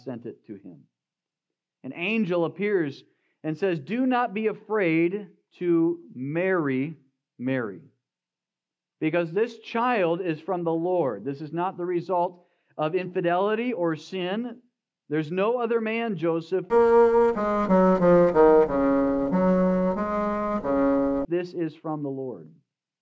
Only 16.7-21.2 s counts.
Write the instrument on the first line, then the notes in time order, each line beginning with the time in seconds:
bassoon
16.70 A#3
17.35 G#3
17.68 F#3
17.99 F3
18.33 D#3
18.67 C#3
19.30 F#3
19.95 G#3
20.62 C#3